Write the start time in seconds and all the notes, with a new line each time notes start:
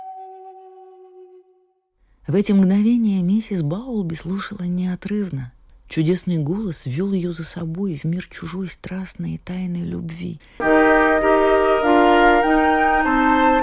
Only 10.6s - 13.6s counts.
10.60 D#3 D#4 G4 D#5
11.20 D#4 G4 A#4
11.82 D4 F4 F5
12.42 D#4 G5
13.03 C4 C5 A5